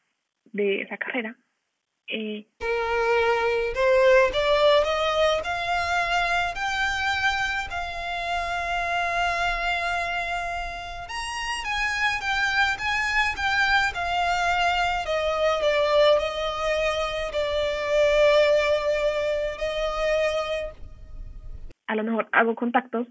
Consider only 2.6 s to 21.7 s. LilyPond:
\new Staff \with { instrumentName = "violin" } { \time 4/4 \tempo 4 = 106 ais'2 c''4 d''4 | dis''4 f''2 g''4~ | g''4 f''2.~ | f''2. ais''4 |
gis''4 g''4 gis''4 g''4 | f''2 dis''4 d''4 | dis''2 d''2~ | d''2 dis''2 | }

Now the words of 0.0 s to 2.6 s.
de esa carrera, eh,